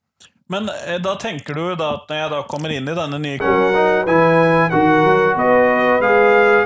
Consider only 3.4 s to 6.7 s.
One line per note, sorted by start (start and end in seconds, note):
3.40 4.06 F#3
3.40 3.73 C#4
3.40 4.03 A#4
3.40 4.05 F#5
3.74 4.06 D#4
4.03 4.71 E3
4.03 4.71 E4
4.03 4.68 B4
4.03 4.70 G#5
4.70 5.04 D#3
4.70 6.01 F#4
4.70 5.35 A#4
4.70 5.35 F#5
5.04 5.35 F#3
5.35 6.00 B3
5.35 6.65 B4
5.35 6.01 D#5
6.00 6.65 G#3
6.00 6.65 G#4
6.00 6.65 F5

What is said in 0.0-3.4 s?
Men eh, da tenker du da at når jeg da kommer inn i denne nye